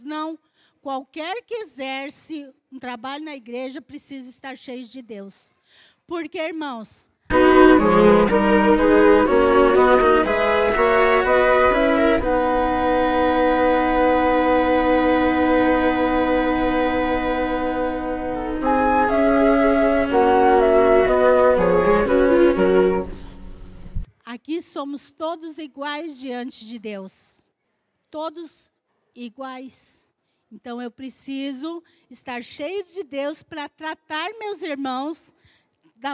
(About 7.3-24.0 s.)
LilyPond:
<<
  \new Staff \with { instrumentName = "flute" } { \time 4/4 \tempo 4 = 122 b'4 cis''8 b'8 ais'4 b'4 | cis''4 dis''4 e''2 | dis''4 e''4 fis''2~ | fis''1~ |
fis''1~ | fis''2. gis''4 | e''2 fis''4 e''4 | dis''4 cis''4 b'4 ais'4 | }
  \new Staff \with { instrumentName = "viola" } { \time 4/4 fis'4 gis'4 ais'4 gis'4 | fis'2 b'4 cis''4 | b'4. ais'8 b'2~ | b'1~ |
b'1~ | b'2~ b'8 a'8 gis'4~ | gis'2 fis'2~ | fis'4 gis'4 fis'8 f'8 fis'4 | }
  \new Staff \with { instrumentName = "cello" } { \time 4/4 dis'4 gis4 dis'2 | cis'4 b8 dis'8 gis'4 fis'4~ | fis'4 e'4 dis'2~ | dis'1~ |
dis'1~ | dis'1 | cis'1 | b4. gis8 cis'2 | }
  \new Staff \with { instrumentName = "bassoon" } { \time 4/4 b4 f4 g4 gis4 | ais4 b8 ais8 gis4 ais4 | b4 cis'4 b2~ | b1~ |
b1~ | b2. c'4 | cis'2 ais2 | b4 f4 cis4 fis4 | }
>>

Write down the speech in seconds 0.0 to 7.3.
Não. Qualquer que exerce um trabalho na igreja precisa estar cheio de Deus. Porque, irmãos,